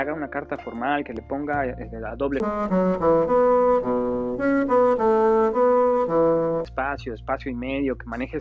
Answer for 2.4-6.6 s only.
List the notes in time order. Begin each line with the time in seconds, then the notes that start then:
2.40 G#3
2.69 F#3
2.99 E3
3.26 B3
3.81 B2
4.37 C#4
4.67 B3
4.97 A3
5.52 B3
6.07 E3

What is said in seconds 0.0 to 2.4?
haga una carta formal, que le ponga eh, a doble